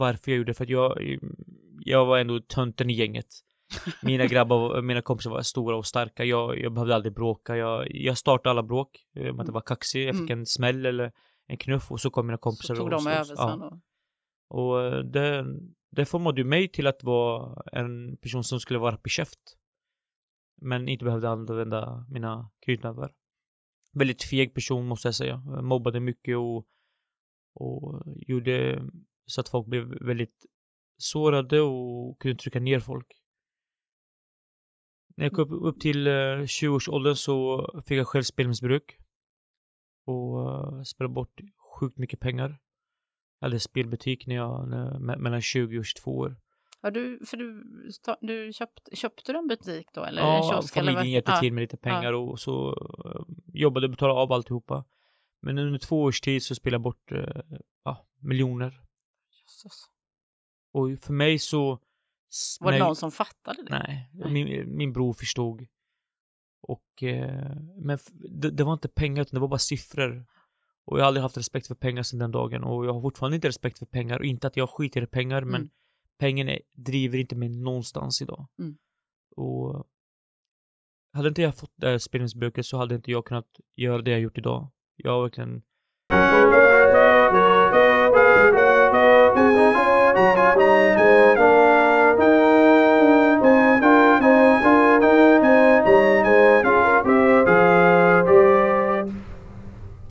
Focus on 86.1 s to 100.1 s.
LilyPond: <<
  \new Staff \with { instrumentName = "trumpet" } { \time 4/4 \tempo 4 = 148 fis''4 f''4 dis''4 cis''4 | dis''4 f''4 fis''4 dis''4 | gis''2 ais''8 gis''8 ais''4 | gis''4 f''2 g''4~ |
g''2 gis''4 g''4 | gis''2 g''4 gis''4 | ais''4 gis''4 f''4 e''4 | f''2 d''2 | }
  \new Staff \with { instrumentName = "horn" } { \time 4/4 ais'8 b'8 cis''4. b'8 ais'4 | b'2 cis''4 b'4 | gis'4 cis''2. | c''4 ais'2.~ |
ais'2 c''4 ais'4 | c''4 ais'2 c''4 | cis''4 c''4 gis'8 ais'8 c''4~ | c''1 | }
  \new Staff \with { instrumentName = "trombone" } { \time 4/4 cis'4. fis'2~ fis'8~ | fis'4 gis'4 fis'2~ | fis'8 dis'8 f'4 fis'8 f'8 dis'4~ | dis'4 d'2 dis'4~ |
dis'2. f'4 | dis'4 f'4 dis'2~ | dis'2 f'4 g'4 | gis'2 g'2 | }
  \new Staff \with { instrumentName = "tuba" } { \time 4/4 fis8 gis8 ais4 b4 fis4 | b4 ais8 gis8 ais4 b4 | c'4 cis'4 fis4 g4 | gis4 ais2 dis'4~ |
dis'4 d'4 c'4 d'4 | c'4 d'4 dis'4 c'4 | g4 gis4 cis'4 c'4 | f2 g2 | }
>>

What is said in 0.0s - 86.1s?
varför jag gjorde det, för att jag, jag var ändå tönten i gänget. Mina grabbar, mina kompisar var stora och starka. Jag, jag behövde aldrig bråka. Jag, jag startade alla bråk. eh, Med att jag var kaxig. Jag fick en smäll eller en knuff och så kom mina Så kompisar tog och de slogs. över Ja. sen? Och, Och eh, det, det formade ju mig till att vara en person som skulle vara i käft. Men inte behövde använda mina knytnävar. Väldigt feg person måste jag säga. Mobbade mycket och, och gjorde så att folk blev väldigt sårade och kunde trycka ner folk. När jag kom upp, till eh, 20-årsåldern så fick jag själv spelmissbruk. Och eh, spelade bort sjukt mycket pengar. Jag hade spelbutik när jag, när, mellan 20 och 22 år ja, du, för du, du köpt, köpte du en butik då? Eller en Ja, kiosk? eller familjen hjälpte ja. till med lite pengar och så uh, jobbade och betalade av alltihopa. Men under två års tid så spelade jag bort uh, ja, miljoner. Jösses. Och för mig så... Var det någon som fattade det? Nej, Nej. Min, min bror förstod. Och, eh, men det, det var inte pengar utan det var bara siffror. Och jag har aldrig haft respekt för pengar sedan den dagen och jag har fortfarande inte respekt för pengar. Och inte att jag skiter i pengar men Mm. Pengarna driver inte mig någonstans idag. Mm. Och hade inte jag fått det här spelmissbruket så hade inte jag kunnat göra det jag gjort idag. Jag har verkligen